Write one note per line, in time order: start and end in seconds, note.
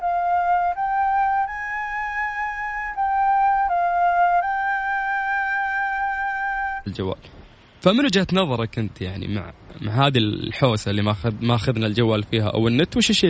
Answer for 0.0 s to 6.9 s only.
0.00 0.74 F5
0.75 1.46 G5
1.46 2.94 G#5
2.95 3.69 G5
3.69 4.41 F5
4.41 6.82 G5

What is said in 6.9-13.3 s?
الجوال. فمن وجهة نظرك أنت يعني مع مع هذه الحوسة اللي ماخذ ماخذنا الجوال فيها أو النت وش الشيء